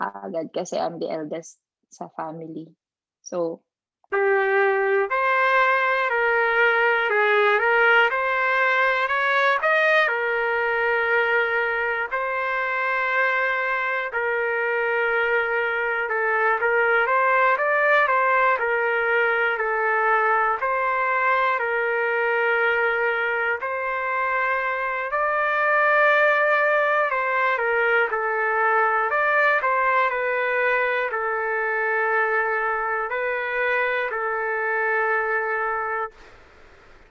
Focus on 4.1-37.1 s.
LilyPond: \new Staff \with { instrumentName = "trumpet" } { \time 4/4 \tempo 4 = 60 g'4 c''4 ais'4 gis'8 ais'8 | c''4 cis''8 dis''8 ais'2 | c''2 ais'2 | a'8 ais'8 c''8 d''8 c''8 ais'4 a'8~ |
a'8 c''4 ais'2 c''8~ | c''4 d''2 c''8 ais'8 | a'4 d''8 c''8 b'4 a'4~ | a'4 b'4 a'2 | }